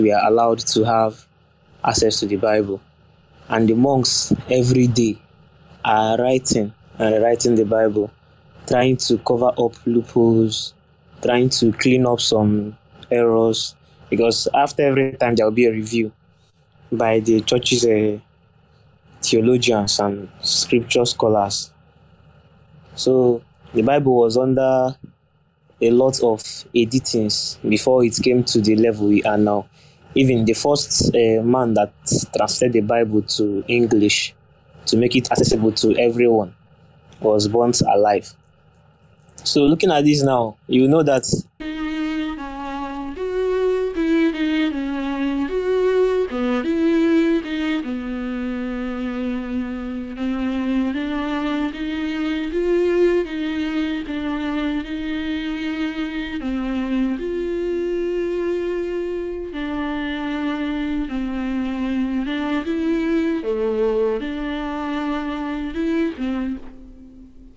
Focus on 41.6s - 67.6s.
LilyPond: \new Staff \with { instrumentName = "viola" } { \time 4/4 \tempo 4 = 77 dis'4 cis'4 fis'4 e'8 dis'8 | cis'4 fis'4 b8 e'4 dis'8 | b2. c'4 | d'4 dis'4 f'4 dis'4 |
d'4 dis'2 c'4 | f'2. d'4~ | d'4 c'4. d'8 e'4 | a4 d'2 e'8 c'8 | }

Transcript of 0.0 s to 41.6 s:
were allowed to have access to the Bible. And the monks every day are writing and writing the Bible, trying to cover up loopholes, trying to clean up some errors. Because after every time there will be a review by the church's uh, theologians and scripture scholars. So the Bible was under a lot of editings before it came to the level we are now. Even the first uh, man that translated the Bible to English to make it accessible to everyone was burnt alive. So looking at this now, you know that